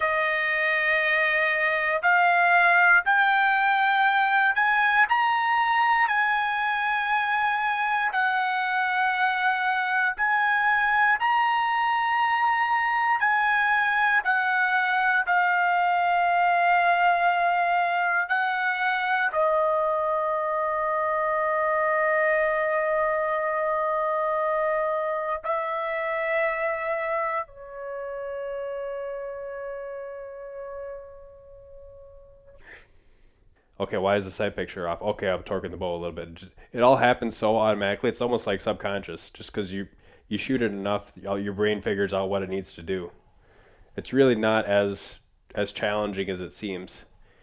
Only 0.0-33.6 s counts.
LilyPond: \new Staff \with { instrumentName = "trumpet" } { \time 4/4 \tempo 4 = 59 dis''2 f''4 g''4~ | g''8 gis''8 ais''4 gis''2 | fis''2 gis''4 ais''4~ | ais''4 gis''4 fis''4 f''4~ |
f''2 fis''4 dis''4~ | dis''1~ | dis''4 e''2 cis''4~ | cis''1 | }